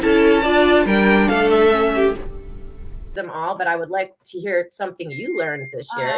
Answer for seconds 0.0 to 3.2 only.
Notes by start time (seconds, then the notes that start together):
0.00 C#4 E4 A4 A5
0.42 D4 F4 D5
0.85 G3 D4 A#4 G5
1.28 A3 A4 F5
1.50 E5
1.71 C#4
1.95 G4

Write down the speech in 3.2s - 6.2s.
them all, but I would like to hear something you learned this year.